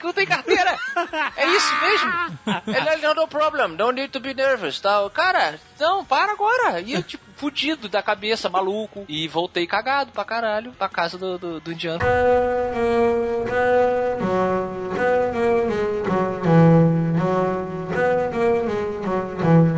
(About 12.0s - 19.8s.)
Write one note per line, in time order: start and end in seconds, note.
12.00 12.73 B3
12.73 13.47 A#3
13.48 14.20 B3
14.20 14.95 F#3
14.97 15.33 B3
15.33 15.68 A#3
15.68 16.06 G#3
16.07 16.44 F#3
16.44 17.18 E3
17.18 17.92 F#3
17.95 18.32 B3
18.32 18.67 A#3
18.67 19.04 G#3
19.04 19.41 F#3
19.42 19.78 E3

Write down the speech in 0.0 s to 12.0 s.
que não tem carteira. É isso mesmo? Ele, no problem, don't need to be nervous, tal. Cara, não, para agora. E eu, tipo, fudido da cabeça, maluco. E voltei cagado pra caralho pra casa do, do, do indiano.